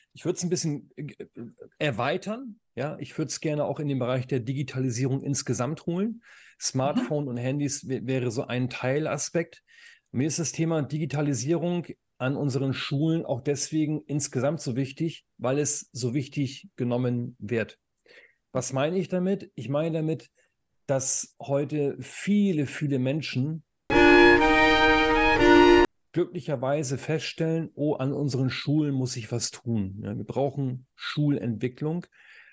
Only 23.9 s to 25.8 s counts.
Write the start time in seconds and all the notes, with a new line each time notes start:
23.90 D4 F4 A#4 G#5
24.37 D#4 G5
25.14 G#5
25.38 D4 F4 A#5